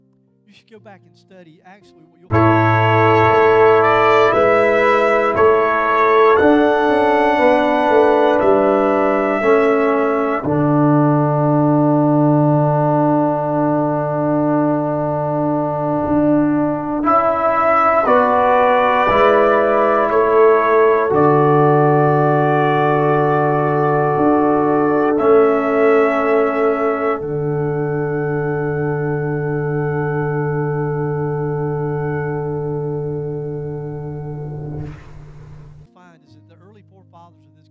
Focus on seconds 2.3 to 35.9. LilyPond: <<
  \new Staff \with { instrumentName = "trumpet" } { \time 4/4 \tempo 4 = 59 cis''4. d''8 e''4 cis''4 | fis''2 e''2 | fis''1~ | fis''2~ fis''8 e''4 d''8~ |
d''4. cis''4 d''4.~ | d''2~ d''8 e''4.~ | e''8 fis''2.~ fis''8~ | fis''1 | }
  \new Staff \with { instrumentName = "horn" } { \time 4/4 a'2 b'4 a'4~ | a'4 b'2 a'4~ | a'1~ | a'2.~ a'8 b'8~ |
b'4. a'2~ a'8~ | a'1~ | a'1~ | a'1 | }
  \new Staff \with { instrumentName = "trombone" } { \time 4/4 e'1 | d'2. cis'4 | d'1~ | d'2~ d'8 e'4 fis'8~ |
fis'8 e'2 fis'4.~ | fis'2~ fis'8 cis'4.~ | cis'8 d'2.~ d'8~ | d'1 | }
  \new Staff \with { instrumentName = "tuba" } { \time 4/4 a,4 a4 gis4 a4 | d'8 cis'8 b8 a8 g4 a4 | d1~ | d4. d'4 cis'4 b8~ |
b8 gis4 a4 d4.~ | d4. d'4 a4.~ | a8 d2.~ d8~ | d1 | }
>>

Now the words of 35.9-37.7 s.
find is that the early forefathers of this